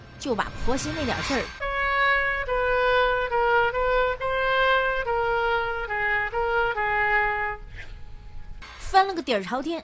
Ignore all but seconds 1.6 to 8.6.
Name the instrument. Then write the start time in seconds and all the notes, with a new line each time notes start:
oboe
1.60 C#5
2.47 B4
3.30 A#4
3.72 B4
4.20 C5
5.05 A#4
5.87 G#4
6.32 A#4
6.75 G#4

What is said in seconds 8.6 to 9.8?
翻了个底儿朝天。